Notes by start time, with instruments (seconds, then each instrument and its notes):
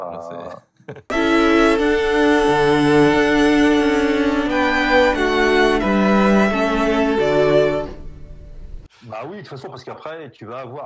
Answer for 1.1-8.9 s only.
1.10 cello C#4, viola E4, violin A4 E5
1.78 viola D4, cello D4, violin F#5
2.47 cello D3
3.13 cello D4
3.79 cello C#4
4.46 cello B3, violin B4 G5
5.14 cello A3, violin F#4 F#5
5.79 cello G3, violin B4 E5
6.50 cello A3, viola C#4, violin A4
7.17 cello D3, viola F#4, violin D5